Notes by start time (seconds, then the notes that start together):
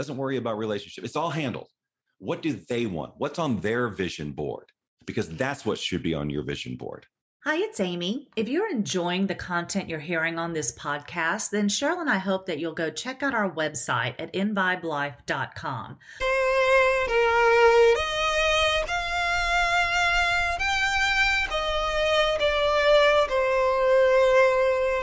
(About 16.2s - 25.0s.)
16.20 C5
17.07 A#4
17.95 D#5
18.87 F5
20.58 G5
21.50 D#5
22.39 D5
23.28 C5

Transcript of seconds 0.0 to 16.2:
doesn't worry about relationship, it's all handled. What do they want? What's on their vision board? Because that's what should be on your vision board. Hi, it's Amy. If you're enjoying the content you're hearing on this podcast, then Cheryl and I hope that you'll go check out our website at envibelife.com.